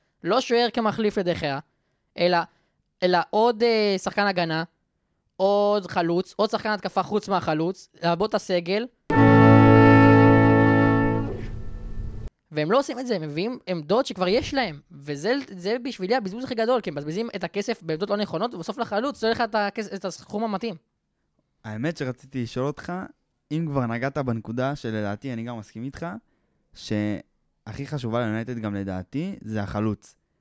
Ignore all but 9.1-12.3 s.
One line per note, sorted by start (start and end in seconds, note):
9.10 11.28 A2
9.10 11.27 E3
9.10 11.28 C#4
9.10 11.24 A4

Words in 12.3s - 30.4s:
והם לא עושים את זה, הם מביאים עמדות שכבר יש להם, וזה זה בשבילי הבזבוז הכי גדול, כי הם מבזבזים את הכסף בעמדות לא נכונות, ובסוף לחלוץ צריך את, הכס, את הסכום המתאים. האמת שרציתי לשאול אותך, אם כבר נגעת בנקודה שלדעתי אני גם מסכים איתך, שהכי חשובה ליונייטד גם לדעתי, זה החלוץ.